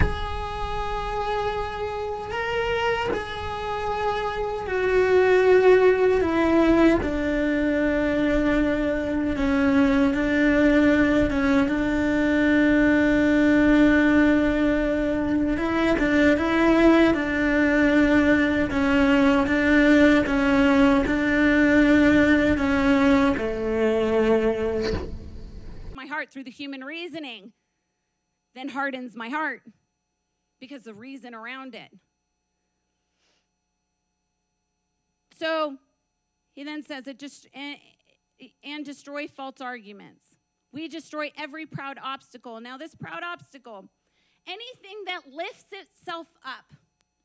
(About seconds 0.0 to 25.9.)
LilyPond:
\new Staff \with { instrumentName = "cello" } { \time 4/4 \tempo 4 = 77 gis'2. ais'4 | gis'2 fis'2 | e'4 d'2. | cis'4 d'4. cis'8 d'4~ |
d'1 | e'8 d'8 e'4 d'2 | cis'4 d'4 cis'4 d'4~ | d'4 cis'4 a2 | }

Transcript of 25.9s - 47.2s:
my heart through the human reasoning, then hardens my heart because the reason around it. So he then says it just and, and destroy false arguments. We destroy every proud obstacle. Now, this proud obstacle, anything that lifts itself up,